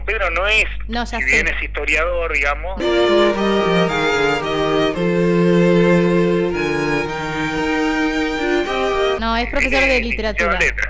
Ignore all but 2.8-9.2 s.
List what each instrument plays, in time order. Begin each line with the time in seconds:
2.80 cello A#3, viola F4, violin A#4 D5
3.08 cello G#3
3.34 cello G3, viola G4, violin D#5
3.65 cello F3
3.87 cello D#3, viola G#4, violin F5
4.14 cello D3
4.39 cello D#3, viola G4, violin D#5
4.93 cello F3, viola F4, violin A4 C5
6.50 cello D3, violin A#4 G#5
7.05 cello D#3, viola D#4, violin G5
7.59 cello D#4
8.38 cello D4, viola F4
8.66 cello C4, viola G4, violin D#5
8.91 cello A#3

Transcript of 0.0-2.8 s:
Pedro no es, no, ya si bien es historiador, digamos.